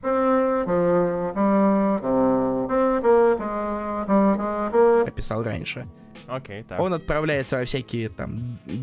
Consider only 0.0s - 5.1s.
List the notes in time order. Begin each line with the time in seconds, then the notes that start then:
0.03 C4
0.66 F3
1.35 G3
2.01 C3
2.68 C4
3.02 A#3
3.39 G#3
4.07 G3
4.37 G#3
4.71 A#3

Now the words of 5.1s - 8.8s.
описал раньше. Окей, okay, так. Он отправляется во всякие там